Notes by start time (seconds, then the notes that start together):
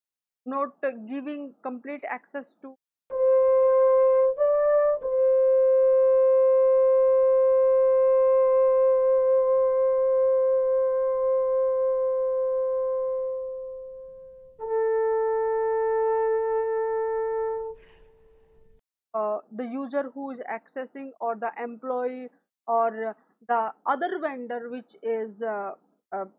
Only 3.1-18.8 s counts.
3.10 C5
4.36 D5
5.01 C5
14.58 A4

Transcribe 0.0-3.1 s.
not giving complete access to